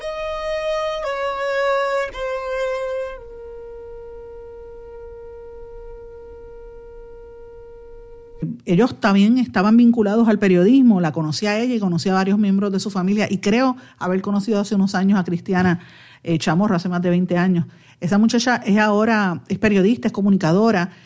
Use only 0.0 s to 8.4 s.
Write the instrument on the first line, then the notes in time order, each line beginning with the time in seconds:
violin
0.00 D#5
1.03 C#5
2.13 C5
3.17 A#4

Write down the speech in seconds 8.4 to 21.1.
ellos también estaban vinculados al periodismo, la conocí a ella y conocí a varios miembros de su familia y creo haber conocido hace unos años a Cristiana Chamorro, hace más de 20 años. Esa muchacha es ahora, es periodista, es comunicadora